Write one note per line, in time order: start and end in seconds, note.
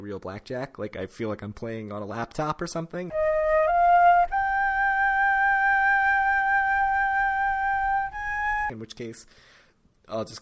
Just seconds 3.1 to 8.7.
3.10 3.67 D#5
3.67 4.26 F5
4.30 8.11 G5
8.11 8.70 G#5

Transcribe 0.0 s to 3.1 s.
real blackjack. Like I feel like I'm playing on a laptop or something,